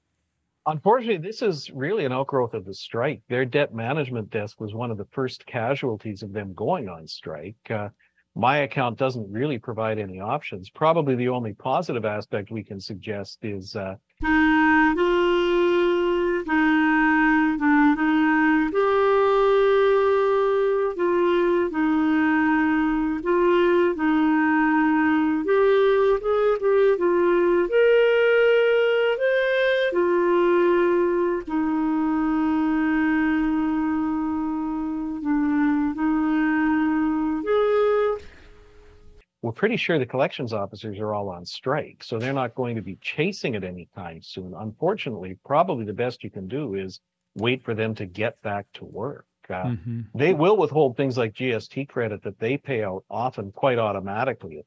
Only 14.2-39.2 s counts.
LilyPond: \new Staff \with { instrumentName = "clarinet" } { \time 4/4 \tempo 4 = 80 dis'4 f'2 dis'4~ | dis'8 d'8 dis'4 g'2~ | g'4 f'4 dis'2 | f'4 dis'2 g'4 |
gis'8 g'8 f'4 ais'2 | c''4 f'2 dis'4~ | dis'1 | d'4 dis'2 gis'4 | }